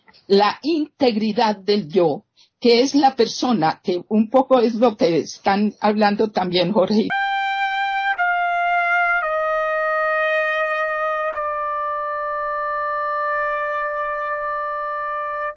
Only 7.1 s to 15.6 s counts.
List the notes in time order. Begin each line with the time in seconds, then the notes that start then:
7.10 G5
8.17 F5
9.21 D#5
11.34 D5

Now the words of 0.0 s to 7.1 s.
la integridad del yo, que es la persona, que un poco es lo que están hablando también Jorge y